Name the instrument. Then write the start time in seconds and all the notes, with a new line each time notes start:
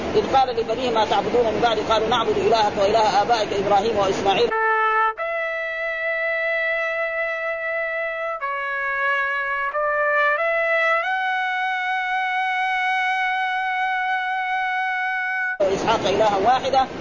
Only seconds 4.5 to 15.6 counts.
trumpet
4.50 A4
5.18 E5
8.40 C#5
9.72 D5
10.37 E5
11.02 F#5